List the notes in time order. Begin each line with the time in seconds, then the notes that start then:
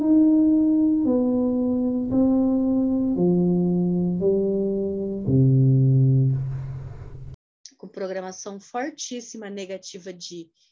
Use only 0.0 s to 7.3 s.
0.00 D#4
1.05 B3
2.11 C4
3.16 F3
4.20 G3
5.27 C3